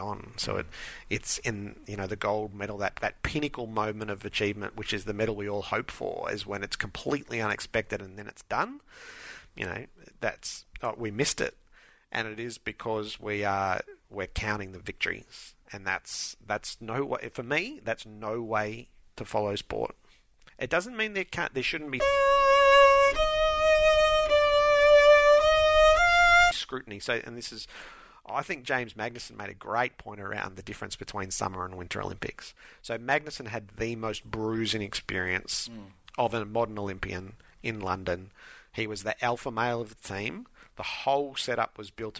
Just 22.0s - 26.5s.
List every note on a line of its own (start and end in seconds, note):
22.00 23.13 C#5
23.15 24.28 D#5
24.28 25.40 D5
25.40 25.96 D#5
25.96 26.51 F5